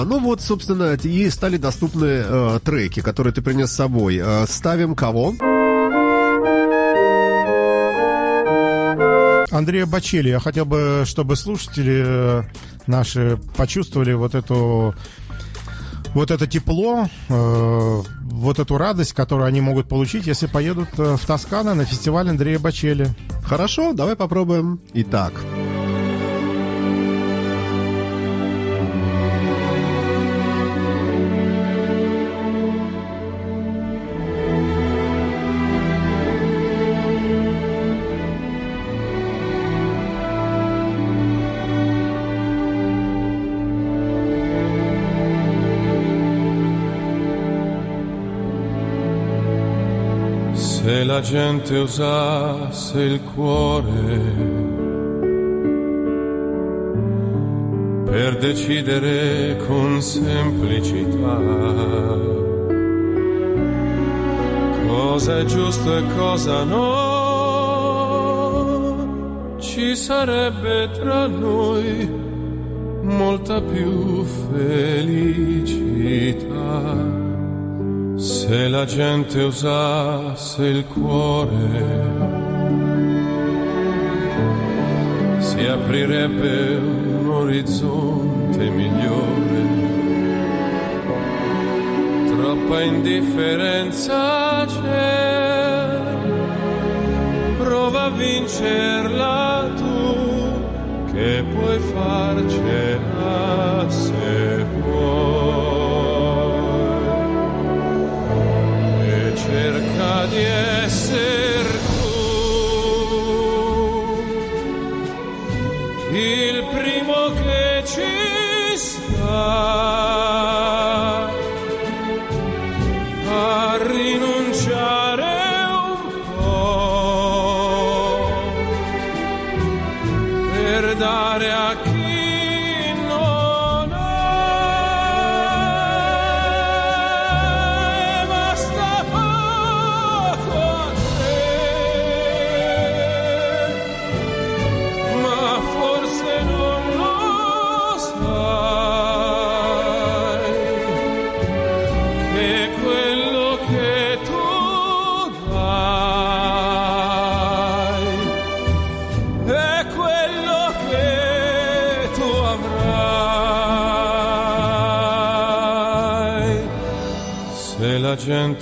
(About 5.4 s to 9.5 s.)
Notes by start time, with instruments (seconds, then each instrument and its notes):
5.40 tuba C4, trombone D#4, horn A4, trumpet C5
5.89 tuba D4, trombone F4, horn A#4, trumpet F5
6.41 trombone D#4, tuba D#4, trumpet G5
6.70 trumpet G#5
6.94 tuba G3, trumpet A#5
7.44 tuba G#3, horn C5, trumpet G#5
7.93 tuba A#3, trombone D4, horn A#4
8.44 tuba D#3, trombone D#4, trumpet G5
8.96 tuba A3, trombone C4, horn C5, trumpet F5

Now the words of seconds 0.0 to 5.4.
ну вот, собственно, и стали доступны э, треки, которые ты принес с собой. Э, ставим кого?